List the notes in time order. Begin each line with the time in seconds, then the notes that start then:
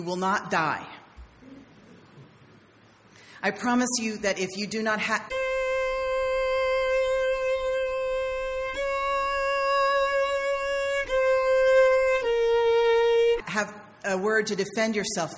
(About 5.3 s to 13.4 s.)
5.30 C5
8.75 C#5
11.07 C5
12.22 A#4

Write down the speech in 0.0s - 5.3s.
will not die. I promise you that if you do not ha-